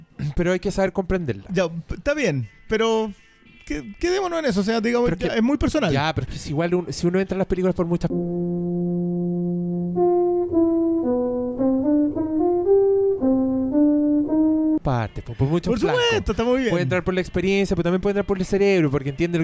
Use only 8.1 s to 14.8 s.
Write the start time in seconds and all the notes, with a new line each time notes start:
8.10 F3
9.95 F4
10.52 E4
11.03 B3
11.58 C4
11.83 D4
12.15 D#4
12.39 F4
12.64 G4
13.20 C4
13.71 D4
14.28 D#4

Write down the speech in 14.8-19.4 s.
partes, por, por muchos Por flancos. supuesto, está muy bien. Puede entrar por la experiencia, pero también puede entrar por el cerebro, porque entiende lo